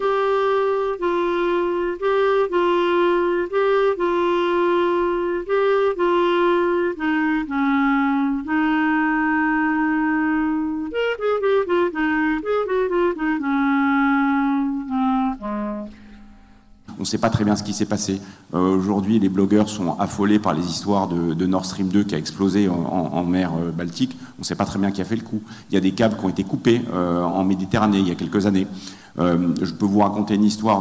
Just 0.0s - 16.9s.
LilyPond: \new Staff \with { instrumentName = "clarinet" } { \time 4/4 \tempo 4 = 121 g'2 f'2 | g'4 f'2 g'4 | f'2. g'4 | f'2 dis'4 cis'4~ |
cis'4 dis'2.~ | dis'2 ais'8 gis'8 g'8 f'8 | dis'4 gis'8 fis'8 f'8 dis'8 cis'4~ | cis'2 c'4 gis4 | }